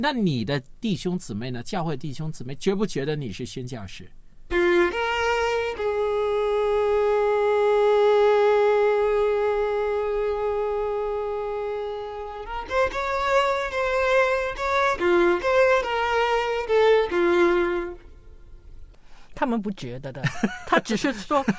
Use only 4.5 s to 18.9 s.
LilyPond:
\new Staff \with { instrumentName = "violin" } { \time 4/4 \tempo 4 = 143 f'4 ais'2 gis'4~ | gis'1~ | gis'1~ | gis'1~ |
gis'2. ais'8 c''8 | cis''2 c''2 | cis''4 f'4 c''4 ais'4~ | ais'4 a'4 f'2 | }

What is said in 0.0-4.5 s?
那你的弟兄姊妹呢？教会弟兄姊妹觉不觉得你是宣教士？